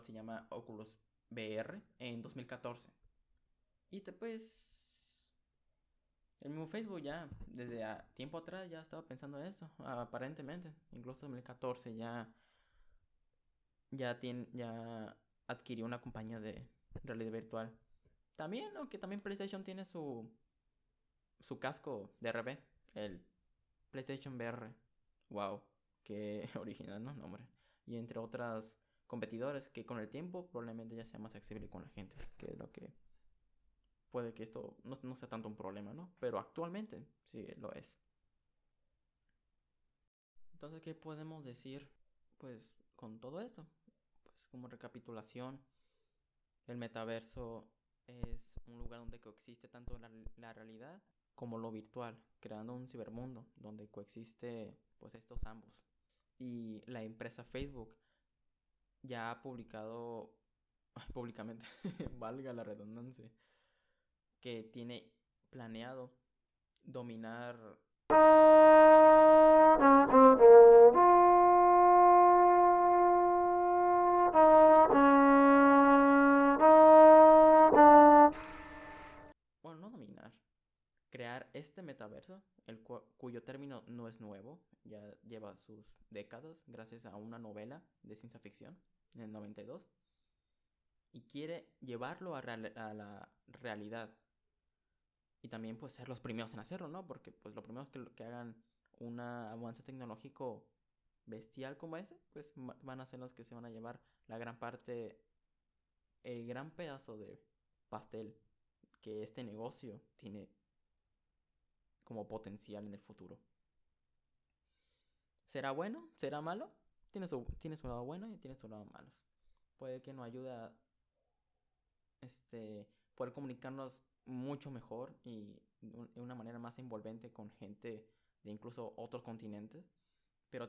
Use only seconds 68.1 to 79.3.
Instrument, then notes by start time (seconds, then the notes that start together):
trombone
68.10 D#4
69.79 C#4
70.11 C4
70.36 A#3
70.93 F4
74.32 D#4
74.92 C#4
76.59 D#4
77.75 D4